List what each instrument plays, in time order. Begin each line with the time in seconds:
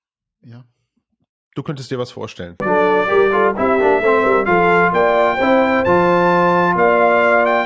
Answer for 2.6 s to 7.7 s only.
2.60 tuba F#3, trombone D4, horn A4, trumpet D5
3.07 tuba G3, trombone G4, horn A#4
3.32 trombone F4, horn A4
3.56 tuba C4, trombone E4, horn G4, trumpet E5
3.80 tuba A#3, trombone D4
4.01 tuba A3, trombone C4, horn C5
4.22 tuba G3, horn A#4
4.45 tuba F3, trombone F4, horn A4, trumpet F5
4.92 tuba A#3, horn D5, trumpet G5
5.35 tuba C4, horn C5
5.41 trombone E4
5.84 tuba F3, trombone F4, trumpet A5
6.75 tuba A#3, horn D5, trumpet F5
7.45 trumpet G5